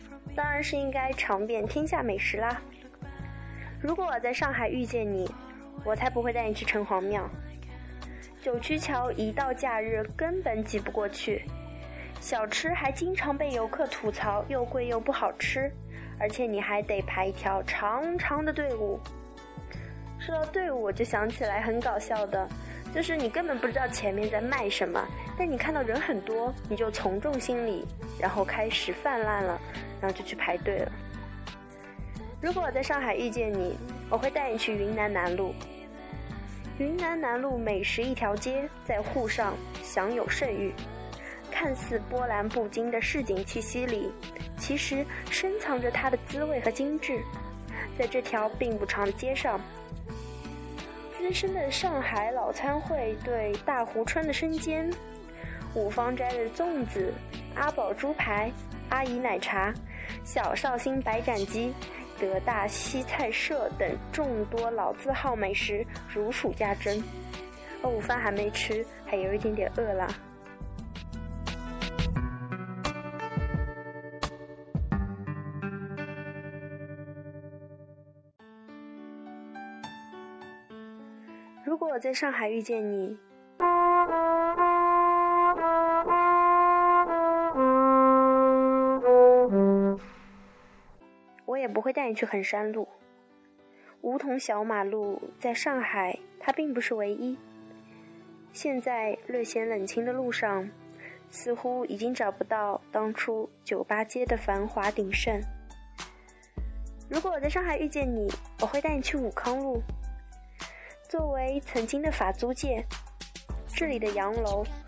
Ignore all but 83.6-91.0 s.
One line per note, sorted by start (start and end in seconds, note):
83.60 84.08 F4
84.08 84.57 E4
84.57 85.55 F4
85.56 86.05 E4
86.08 87.06 F4
87.06 87.54 E4
87.54 89.01 C4
89.01 89.47 B3
89.47 89.97 G3